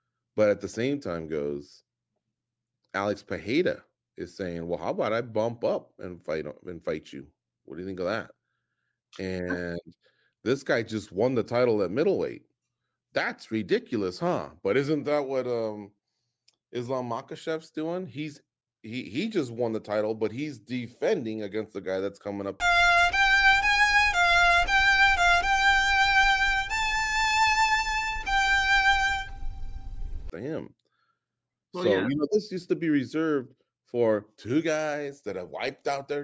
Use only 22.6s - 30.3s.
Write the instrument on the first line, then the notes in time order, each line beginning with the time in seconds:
violin
22.60 F5
23.12 G5
23.62 G#5
24.13 F5
24.67 G5
25.17 F5
25.42 G5
26.69 A5
28.26 G5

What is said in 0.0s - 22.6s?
But at the same time Goze Alex Pereira is saying, "Well, how about I bump up and fight and fight you? What do you think of that?" And this guy just won the title at middleweight. That's ridiculous, huh? But isn't that what um Islam Makhachev's doing? He's he he just won the title, but he's defending against the guy that's coming up